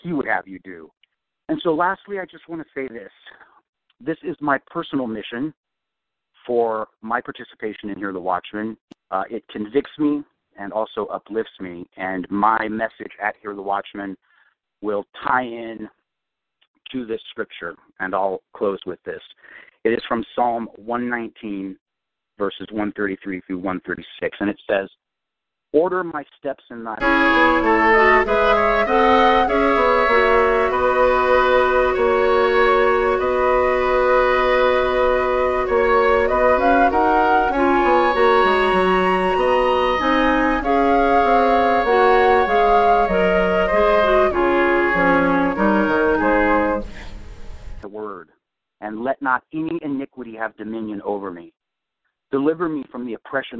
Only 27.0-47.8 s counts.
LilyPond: <<
  \new Staff \with { instrumentName = "flute" } { \time 4/4 \tempo 4 = 97 cis''4. dis''8 e''4 fis''4 | e''2 dis''2 | cis''2 dis''2~ | dis''2 cis''4 dis''8 f''8 |
fis''4 gis''4 ais''2~ | ais''4 gis''4 f''2 | fis''4 f''4 dis''2 | cis''2. c''4 | }
  \new Staff \with { instrumentName = "oboe" } { \time 4/4 gis'4 a'4 b'8 cis''8 dis''4 | cis''2 b'2 | cis''2 b'2~ | b'2 cis''4 b'4 |
ais'4 cis''2. | dis''2 cis''2~ | cis''2. c''4 | gis'2 ais'4 gis'4 | }
  \new Staff \with { instrumentName = "clarinet" } { \time 4/4 e'4. fis'8 gis'4 a'4 | gis'4 fis'2.~ | fis'1~ | fis'1~ |
fis'4 f'4 fis'2~ | fis'4 dis'4 gis'2 | fis'4 gis'4 ais'4 gis'8 fis'8 | f'4 cis'4 dis'2 | }
  \new Staff \with { instrumentName = "bassoon" } { \time 4/4 cis'8 b8 a4 gis4 c'4 | cis'8 b8 ais4 b2 | ais2 b2~ | b2 ais4 b8 cis'8 |
dis'4 cis'8 b8 ais8 gis8 fis4 | b4 c'4 cis'4 c'4 | ais4 gis4 fis4 gis4 | cis4 f4 g8 dis8 gis4 | }
>>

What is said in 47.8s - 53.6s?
word, and let not any iniquity have dominion over me. Deliver me from the oppression